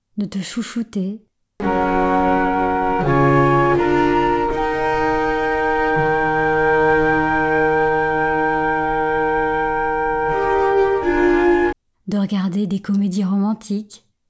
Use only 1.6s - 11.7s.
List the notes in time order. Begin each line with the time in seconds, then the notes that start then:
1.60 F#3 C#4 A#4 F#5
3.02 C#3 F4 C#5 G#5
3.77 D4 A#4 A#5
4.49 D#4
4.55 G5
5.96 D#3
10.29 D#4 G4
11.00 D4 F4 G#5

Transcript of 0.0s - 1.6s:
de te chouchouter,